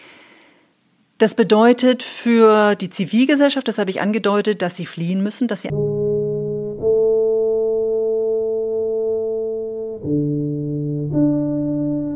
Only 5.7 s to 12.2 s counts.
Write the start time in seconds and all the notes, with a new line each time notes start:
5.70 G#3
6.80 A3
10.03 D3
11.13 D4